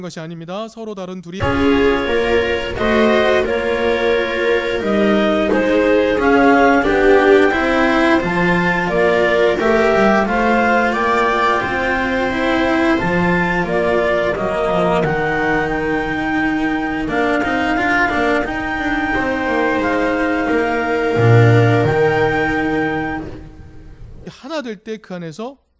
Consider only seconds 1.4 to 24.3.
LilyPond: <<
  \new Staff \with { instrumentName = "clarinet" } { \time 4/4 \tempo 4 = 88 cis''2 dis''4 cis''4~ | cis''4 dis''4 c''4 f''4 | g''2 a''4 d''4 | e''4 f''4 g''2~ |
g''4 a''4 d''4 dis''4 | fis''4 g''2 f''4~ | f''4 g''2 f''4~ | f''2 g''2 | }
  \new Staff \with { instrumentName = "viola" } { \time 4/4 gis'4 ais'4 c''4 ais'4~ | ais'2 gis'2 | g'4 c''2 ais'4~ | ais'4 c''4 d''4 c''4~ |
c''2 ais'2~ | ais'1~ | ais'2 c''2 | ais'1 | }
  \new Staff \with { instrumentName = "cello" } { \time 4/4 f'2 fis'4 f'4~ | f'4 dis'2 cis'4 | d'4 e'4 f'2 | g'4 f'2. |
e'4 f'2 ais4 | dis'2. d'8 dis'8 | f'8 d'8 dis'2.~ | dis'4 d'4 dis'2 | }
  \new Staff \with { instrumentName = "double bass" } { \time 4/4 cis'4 ais4 a4 ais4~ | ais4 g4 gis4 cis'4 | b4 c'4 f4 ais4 | a8 g8 a4 ais4 c'4~ |
c'4 f4 ais4 fis8 f8 | dis2. ais8 c'8 | d'8 ais8 dis'8 d'8 c'8 ais8 gis4 | ais4 ais,4 dis2 | }
>>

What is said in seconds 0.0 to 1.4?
것이 아닙니다. 서로 다른 둘이